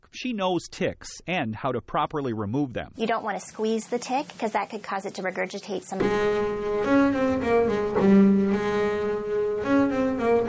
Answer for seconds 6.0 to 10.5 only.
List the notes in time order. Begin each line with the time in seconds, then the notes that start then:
6.00 G#3
6.84 C#4
7.13 C4
7.42 A#3
7.68 G#3
7.99 G3
8.52 G#3
9.63 C#4
9.90 C4
10.18 A#3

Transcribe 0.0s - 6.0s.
She knows ticks and how to properly remove them. You don't want to squeeze the tick because that could cause it to regurgitate some